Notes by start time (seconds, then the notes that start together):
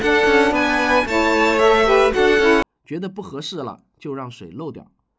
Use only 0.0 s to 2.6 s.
0.00 D4 A4 F#5
0.26 C#4
0.51 B3 B4 G#5
1.05 A3 E4 C#5 A5
1.58 A4 E5
1.84 G4 B4
2.10 F#4 A4 F#5
2.16 D4
2.39 C#4 E4